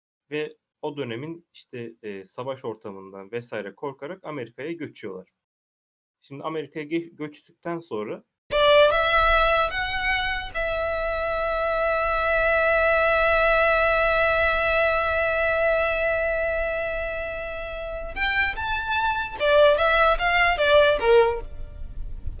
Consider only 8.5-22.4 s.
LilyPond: \new Staff \with { instrumentName = "violin" } { \time 4/4 \tempo 4 = 149 d''4 e''2 fis''4~ | fis''4 e''2.~ | e''1~ | e''1~ |
e''1~ | e''1 | g''4 a''2 d''4 | e''4 f''4 d''4 ais'4 | }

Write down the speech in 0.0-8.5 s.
ve o dönemin işte e, savaş ortamından vesaire korkarak Amerika'ya göçüyorlar. Şimdi Amerika'ya ge- göçtükten sonra